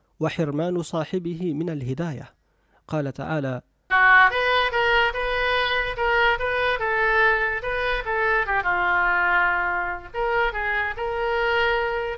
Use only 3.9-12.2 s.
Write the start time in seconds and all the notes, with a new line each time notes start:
3.90 F#4
4.30 B4
4.71 A#4
5.13 B4
5.97 A#4
6.39 B4
6.79 A4
7.62 B4
8.05 A4
8.46 G4
8.63 F4
10.14 A#4
10.53 G#4
10.96 A#4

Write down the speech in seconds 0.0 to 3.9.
وحرمان صاحبه من الهداية. قال تعالى